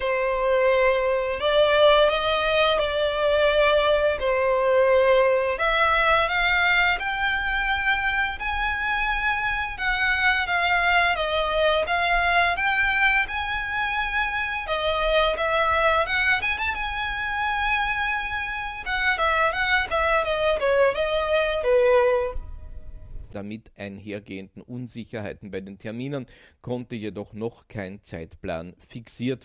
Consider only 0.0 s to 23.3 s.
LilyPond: \new Staff \with { instrumentName = "violin" } { \time 4/4 \tempo 4 = 86 c''2 d''4 dis''4 | d''2 c''2 | e''4 f''4 g''2 | gis''2 fis''4 f''4 |
dis''4 f''4 g''4 gis''4~ | gis''4 dis''4 e''4 fis''8 gis''16 a''16 | gis''2. fis''8 e''8 | fis''8 e''8 dis''8 cis''8 dis''4 b'4 | }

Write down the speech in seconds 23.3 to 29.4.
damit einhergehenden Unsicherheiten bei den Terminen konnte jedoch noch kein Zeitplan fixiert